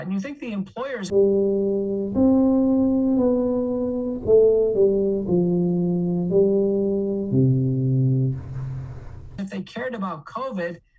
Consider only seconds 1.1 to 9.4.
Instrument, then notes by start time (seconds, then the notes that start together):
tuba
1.10 G3
2.14 C4
3.16 B3
4.26 A3
4.74 G3
5.27 F3
6.30 G3
7.31 C3